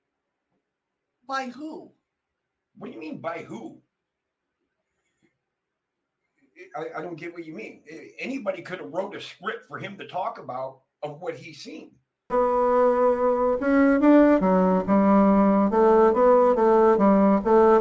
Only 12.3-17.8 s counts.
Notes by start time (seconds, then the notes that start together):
12.30 B3
13.60 C#4
14.00 D4
14.40 F#3
14.87 G3
15.70 A3
16.13 B3
16.55 A3
16.97 G3
17.44 A3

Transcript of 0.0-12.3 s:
By who? What do you mean by who? I, I don't get what you mean. Anybody could have wrote a script for him to talk about of what he's seen.